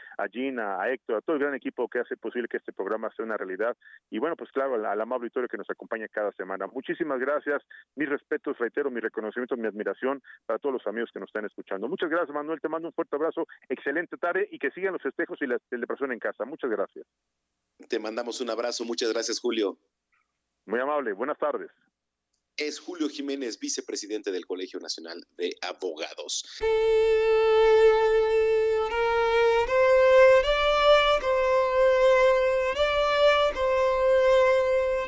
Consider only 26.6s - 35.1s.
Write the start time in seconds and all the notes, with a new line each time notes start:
26.61 A4
28.89 A#4
29.67 C5
30.43 D5
31.21 C5
32.75 D5
33.54 C5